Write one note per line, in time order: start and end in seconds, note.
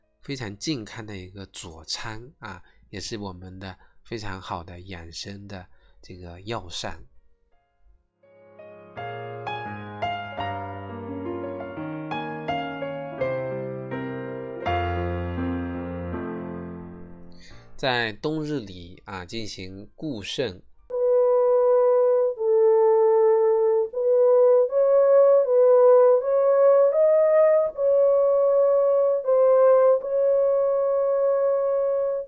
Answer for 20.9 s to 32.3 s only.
20.90 22.37 B4
22.37 23.89 A4
23.93 24.69 B4
24.69 25.45 C#5
25.45 26.21 B4
26.21 26.92 C#5
26.92 27.68 D#5
27.75 29.24 C#5
29.24 30.00 C5
30.01 32.27 C#5